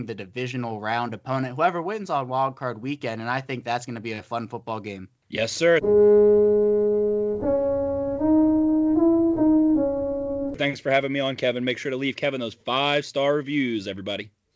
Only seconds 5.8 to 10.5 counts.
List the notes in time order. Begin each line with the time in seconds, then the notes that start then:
5.81 G#3
7.41 C#4
8.19 D#4
8.96 E4
9.36 D#4
9.75 C#4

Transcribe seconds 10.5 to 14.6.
Thanks for having me on, Kevin. Make sure to leave Kevin those five-star reviews, everybody.